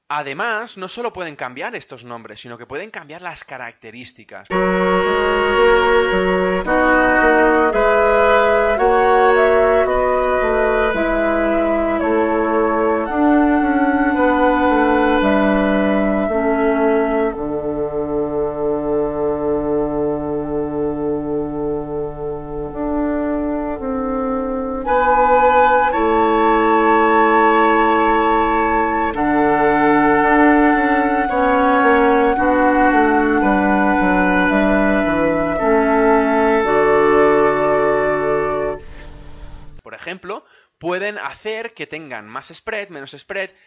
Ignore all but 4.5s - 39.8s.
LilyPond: <<
  \new Staff \with { instrumentName = "flute" } { \time 4/4 \tempo 4 = 56 cis''2 dis''4 e''4 | fis''8 e''8 dis''4 e''4 cis''4 | fis''2 e''2 | fis''1~ |
fis''2. gis''4 | a''2. fis''4~ | fis''1 | e''2 d''2 | }
  \new Staff \with { instrumentName = "oboe" } { \time 4/4 ais'2 fis'4 b'4 | cis''4 b'2 a'4~ | a'4 b'2 a'4~ | a'1~ |
a'2. b'4 | cis''2. a'4~ | a'4 cis''4 fis'4 b'4~ | b'4 a'2. | }
  \new Staff \with { instrumentName = "clarinet" } { \time 4/4 fis'2 dis'4 gis'4 | fis'2 e'2 | d'2. cis'4 | d'1~ |
d'1 | e'2. d'4~ | d'4 cis'4 d'2~ | d'4 cis'4 fis'2 | }
  \new Staff \with { instrumentName = "bassoon" } { \time 4/4 fis8 gis8 ais8 fis8 b8 ais8 gis4 | ais4 b8 a8 gis4 a4 | d'8 cis'8 b8 a8 g4 a4 | d1~ |
d4 d'4 c'4 b4 | a2. d4 | d'8 cis'8 b8 ais8 b8 a8 g8 fis8 | g8 e8 a4 d2 | }
>>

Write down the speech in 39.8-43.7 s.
Por ejemplo, pueden hacer que tengan más spread, menos spread,